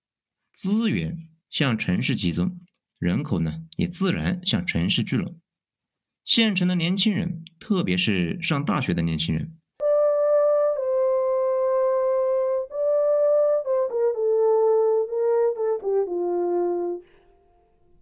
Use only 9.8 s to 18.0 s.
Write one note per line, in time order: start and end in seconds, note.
9.80 10.76 D5
10.76 12.68 C5
12.70 13.65 D5
13.65 13.89 C5
13.90 14.14 A#4
14.14 15.08 A4
15.08 15.56 A#4
15.56 15.80 A4
15.82 16.06 G4
16.06 17.02 F4